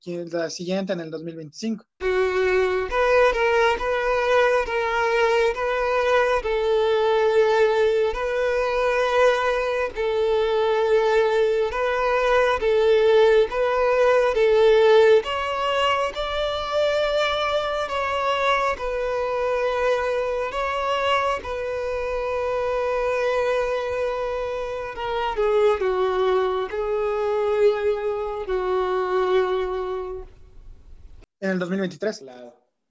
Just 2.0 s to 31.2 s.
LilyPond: \new Staff \with { instrumentName = "violin" } { \time 4/4 \tempo 4 = 68 fis'4 b'8 ais'8 b'4 ais'4 | b'4 a'2 b'4~ | b'4 a'2 b'4 | a'4 b'4 a'4 cis''4 |
d''2 cis''4 b'4~ | b'4 cis''4 b'2~ | b'2 ais'8 gis'8 fis'4 | gis'2 fis'2 | }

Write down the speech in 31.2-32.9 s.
en el 2023. Claro.